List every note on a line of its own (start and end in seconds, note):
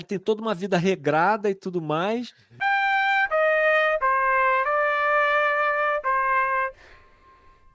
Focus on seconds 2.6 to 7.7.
2.60 3.29 G5
3.30 3.99 D#5
4.01 4.64 C5
4.64 6.02 D5
6.04 6.73 C5